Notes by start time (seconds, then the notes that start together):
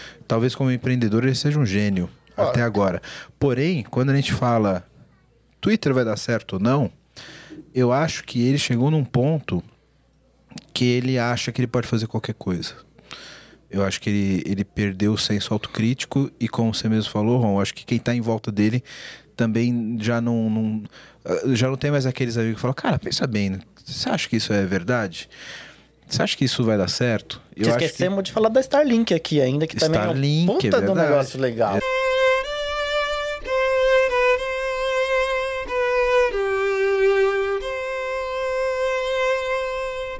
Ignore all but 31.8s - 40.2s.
31.80 C5
32.43 D5
33.46 C5
34.09 B4
34.37 C5
35.67 B4
36.31 G4
37.60 C5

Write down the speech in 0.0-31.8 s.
Talvez como empreendedor ele seja um gênio Ó. até agora. Porém, quando a gente fala Twitter vai dar certo ou não, eu acho que ele chegou num ponto que ele acha que ele pode fazer qualquer coisa. Eu acho que ele, ele perdeu o senso autocrítico e, como você mesmo falou, Ron, acho que quem tá em volta dele também já não, não- ah, já não tem mais aqueles amigos que falam, cara, pensa bem, você acha que isso é verdade? Você acha que isso vai dar certo? Eu acho que Esquecemos de falar da Starlink aqui ainda, que também é Starlink, um puta é verdade. negócio legal, cara.